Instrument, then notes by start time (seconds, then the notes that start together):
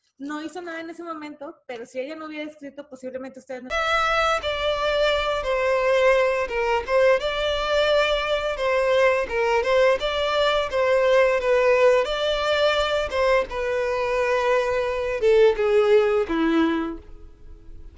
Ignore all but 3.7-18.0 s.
violin
3.70 E5
4.42 D5
5.43 C5
6.48 A#4
6.86 C5
7.19 D5
8.56 C5
9.29 A#4
9.63 C5
9.99 D5
10.70 C5
11.40 B4
12.04 D5
13.10 C5
13.50 B4
15.20 A4
15.56 G#4
16.28 E4